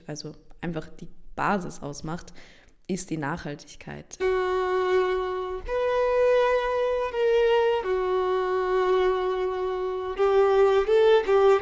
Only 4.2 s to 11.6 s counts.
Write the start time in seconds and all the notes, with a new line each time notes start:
4.20 F#4
5.67 B4
7.11 A#4
7.83 F#4
10.16 G4
10.87 A4
11.26 G4